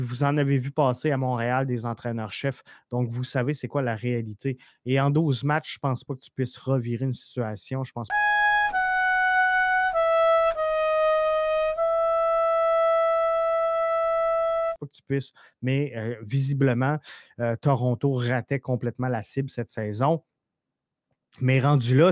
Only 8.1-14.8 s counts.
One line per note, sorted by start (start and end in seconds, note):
8.10 8.71 G#5
8.71 9.92 F#5
9.92 10.53 E5
10.54 11.75 D#5
11.75 14.76 E5